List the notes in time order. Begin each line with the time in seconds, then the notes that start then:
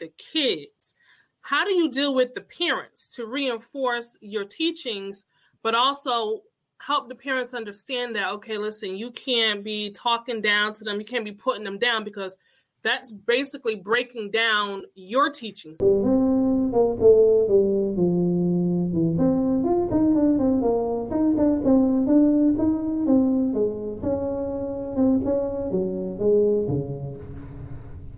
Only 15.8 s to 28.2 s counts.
15.80 G3
16.03 C4
16.72 A#3
17.00 A3
17.48 G3
17.96 F3
18.93 E3
19.18 C4
19.63 F4
19.90 D#4
20.15 D4
20.38 C4
20.61 A#3
21.10 D#4
21.36 D4
21.64 C4
22.06 D4
22.58 D#4
23.06 C4
23.54 G#3
24.02 C#4
24.96 C4
25.24 C#4
25.71 F#3
26.18 G#3
26.68 C#3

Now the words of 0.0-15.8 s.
the kids. How do you deal with the parents to reinforce your teachings, but also help the parents understand that, okay, listen, you can't be talking down to them, you can't be putting them down because that's basically breaking down your teachings.